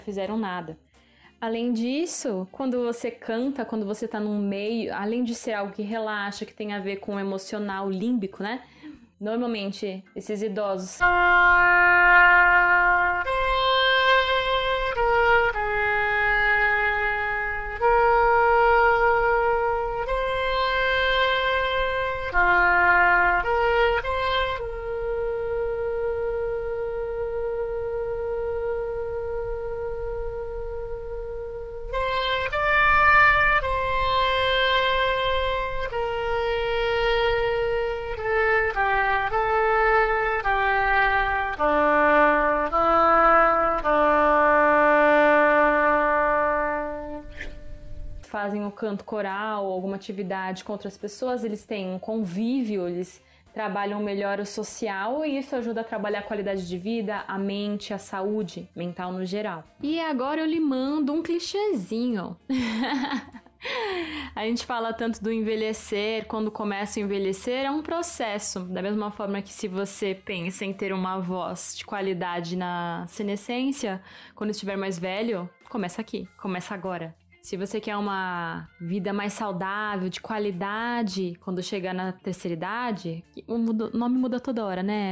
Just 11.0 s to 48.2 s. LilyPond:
\new Staff \with { instrumentName = "oboe" } { \time 4/4 \tempo 4 = 53 f'2 c''4. ais'8 | gis'2 ais'2 | c''2 f'4 ais'8 c''8 | ais'1~ |
ais'2~ ais'8 c''8 d''4 | c''2 ais'2 | a'8 g'8 a'4 g'4 d'4 | e'4 d'2. | }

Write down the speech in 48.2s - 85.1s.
fazem o canto coral alguma atividade com outras pessoas, eles têm um convívio, eles trabalham melhor o social e isso ajuda a trabalhar a qualidade de vida, a mente, a saúde mental no geral. E agora eu lhe mando um clichêzinho. A gente fala tanto do envelhecer, quando começa a envelhecer, é um processo. Da mesma forma que se você pensa em ter uma voz de qualidade na senescência, quando estiver mais velho, começa aqui, começa agora. Se você quer uma vida mais saudável, de qualidade, quando chegar na terceira idade, o nome muda toda hora, né?